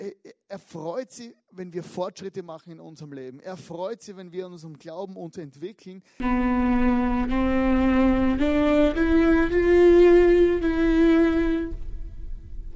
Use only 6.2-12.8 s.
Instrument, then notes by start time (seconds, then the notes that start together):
viola
6.20 B3
7.29 C4
8.39 D4
8.95 E4
9.50 F4
10.60 E4